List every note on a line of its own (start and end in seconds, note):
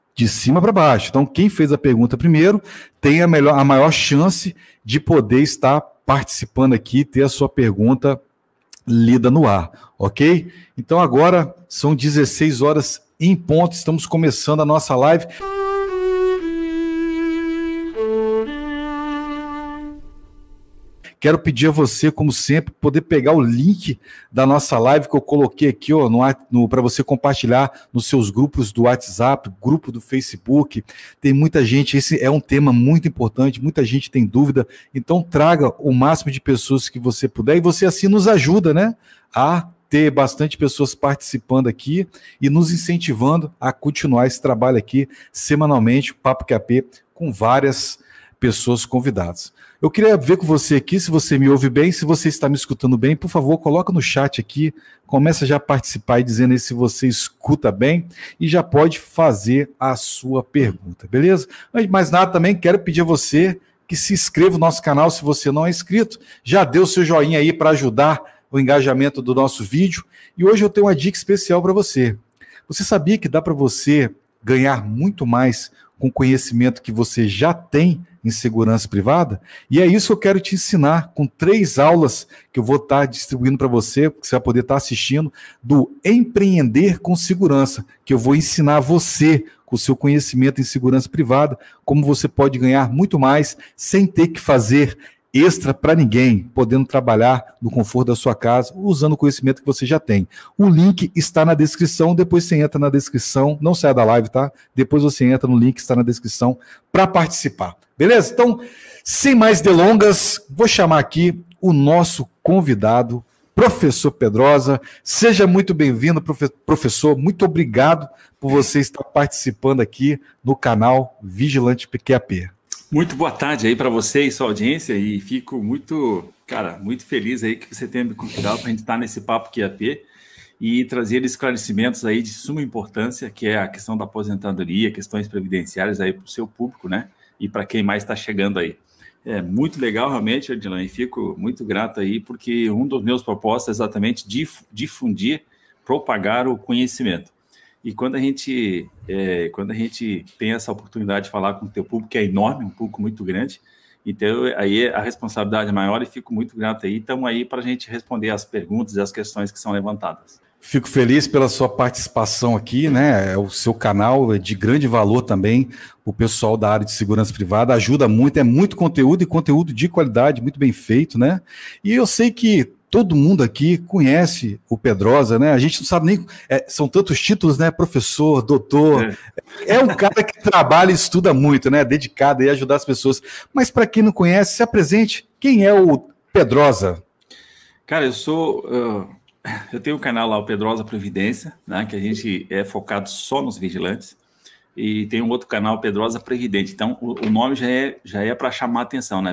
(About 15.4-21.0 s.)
15.40 15.88 G4
15.88 16.39 F#4
16.40 17.94 E4
17.95 18.46 A3
18.46 20.00 D4